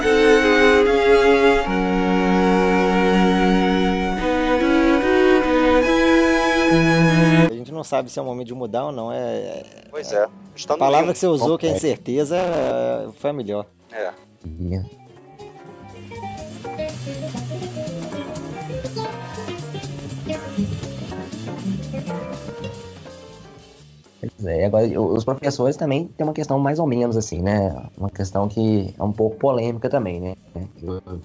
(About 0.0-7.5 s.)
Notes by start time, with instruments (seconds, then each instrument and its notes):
0.00 cello C4, viola D#4, violin A4 F#5
0.42 violin G#4
0.86 cello C#4, viola C#4, violin F5
1.64 cello F#3, violin A#4 F#5
4.17 cello B3, viola D#4, violin B4
4.59 cello C#4, viola E4
5.01 cello D#4, viola F#4
5.41 cello B3, viola D#4
5.81 cello E4, viola E4, violin G#5
6.70 cello E3
7.08 viola D#4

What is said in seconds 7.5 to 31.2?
A gente não sabe se é o momento de mudar ou não. É, é pois é. A, a palavra que você usou, que é incerteza, é, foi a melhor. É. Pois é, agora os professores também tem uma questão mais ou menos assim, né? Uma questão que é um pouco polêmica também, né? Eu